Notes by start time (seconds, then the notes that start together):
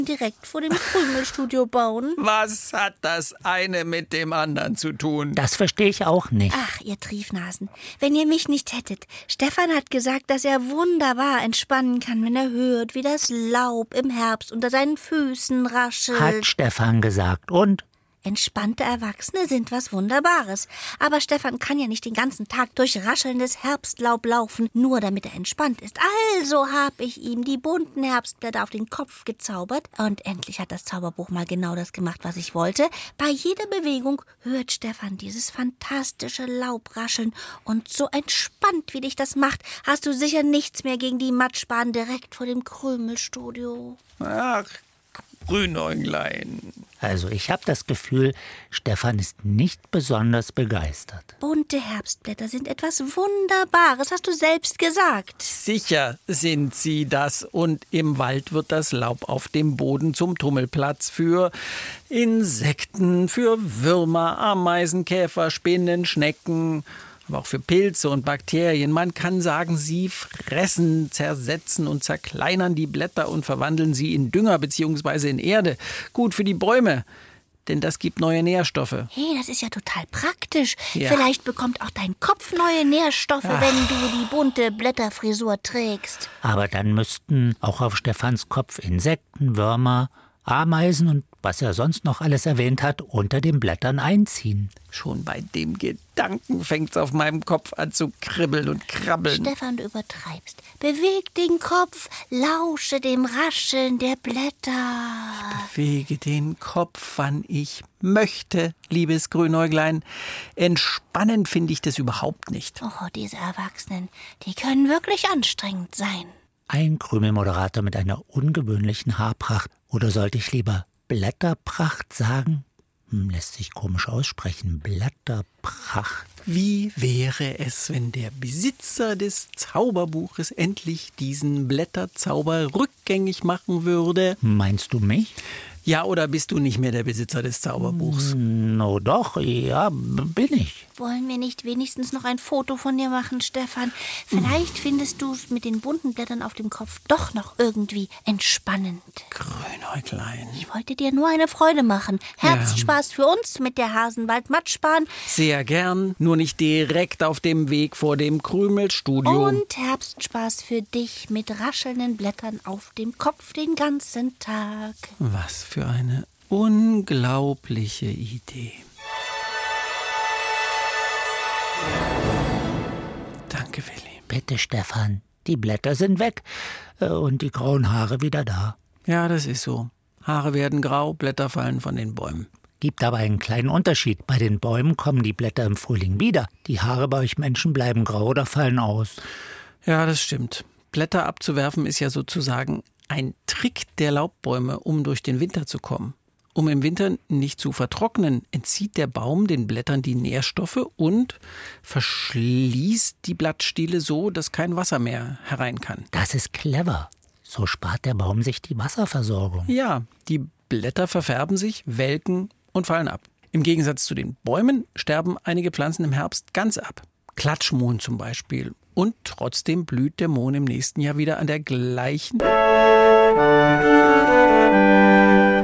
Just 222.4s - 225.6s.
222.40 A4 C#5 E5
222.47 A3
223.35 D3 D5 F#5
223.79 D4 A4
224.06 C#4
224.26 B3 B4
224.48 A3
224.70 G3 G5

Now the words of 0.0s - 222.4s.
direkt vor dem Krümelstudio bauen. Was hat das eine mit dem anderen zu tun? Das verstehe ich auch nicht. Ach, ihr Triefnasen, wenn ihr mich nicht hättet. Stefan hat gesagt, dass er wunderbar entspannen kann, wenn er hört, wie das Laub im Herbst unter seinen Füßen raschelt. Hat Stefan gesagt. Und? Entspannte Erwachsene sind was Wunderbares. Aber Stefan kann ja nicht den ganzen Tag durch raschelndes Herbstlaub laufen, nur damit er entspannt ist. Also habe ich ihm die bunten Herbstblätter auf den Kopf gezaubert. Und endlich hat das Zauberbuch mal genau das gemacht, was ich wollte. Bei jeder Bewegung hört Stefan dieses fantastische Laub rascheln. Und so entspannt, wie dich das macht, hast du sicher nichts mehr gegen die Matschbahn direkt vor dem Krümelstudio. Ach, Grünäuglein. Also ich habe das Gefühl, Stefan ist nicht besonders begeistert. Bunte Herbstblätter sind etwas Wunderbares, hast du selbst gesagt. Sicher sind sie das. Und im Wald wird das Laub auf dem Boden zum Tummelplatz für Insekten, für Würmer, Ameisen, Käfer, Spinnen, Schnecken, aber auch für Pilze und Bakterien. Man kann sagen, sie fressen, zersetzen und zerkleinern die Blätter und verwandeln sie in Dünger bzw. in Erde. Gut für die Bäume, denn das gibt neue Nährstoffe. Hey, das ist ja total praktisch. Ja. Vielleicht bekommt auch dein Kopf neue Nährstoffe, wenn du die bunte Blätterfrisur trägst. Aber dann müssten auch auf Stefans Kopf Insekten, Würmer, Ameisen und was er sonst noch alles erwähnt hat, unter den Blättern einziehen. Schon bei dem Gedanken fängt's auf meinem Kopf an zu kribbeln und krabbeln. Stefan, du übertreibst. Beweg den Kopf, lausche dem Rascheln der Blätter. Bewege den Kopf, wann ich möchte, liebes Grünäuglein. Entspannend finde ich das überhaupt nicht. Oh, diese Erwachsenen, die können wirklich anstrengend sein. Ein Krümelmoderator mit einer ungewöhnlichen Haarpracht. Oder sollte ich lieber Blätterpracht sagen? Hm, lässt sich komisch aussprechen. Blätterpracht. Wie wäre es, wenn der Besitzer des Zauberbuches endlich diesen Blätterzauber rückgängig machen würde? Meinst du mich? Ja, oder bist du nicht mehr der Besitzer des Zauberbuchs? No doch, ja, bin ich. Wollen wir nicht wenigstens noch ein Foto von dir machen, Stefan? Vielleicht findest du es mit den bunten Blättern auf dem Kopf doch noch irgendwie entspannend. Grünäuglein. Ich wollte dir nur eine Freude machen. Herzspaß für uns mit der Hasenwald-Matschbahn Sehr gern, nur nicht direkt auf dem Weg vor dem Krümelstudio. und Herbstspaß für dich mit raschelnden Blättern auf dem Kopf den ganzen Tag. Was für eine unglaubliche Idee. Danke, Willi. Bitte, Stefan. Die Blätter sind weg äh, und die grauen Haare wieder da. Ja, das ist so. Haare werden grau, Blätter fallen von den Bäumen. Gibt aber einen kleinen Unterschied. Bei den Bäumen kommen die Blätter im Frühling wieder. Die Haare bei euch Menschen bleiben grau oder fallen aus. Ja, das stimmt. Blätter abzuwerfen ist ja sozusagen ein Trick der Laubbäume, um durch den Winter zu kommen. Um im Winter nicht zu vertrocknen, entzieht der Baum den Blättern die Nährstoffe und verschließt die Blattstiele so, dass kein Wasser mehr herein kann. Das ist clever. So spart der Baum sich die Wasserversorgung. Ja, die Blätter verfärben sich, welken und fallen ab. Im Gegensatz zu den Bäumen sterben einige Pflanzen im Herbst ganz ab. Klatschmohn zum Beispiel. Und trotzdem blüht der Mohn im nächsten Jahr wieder an der gleichen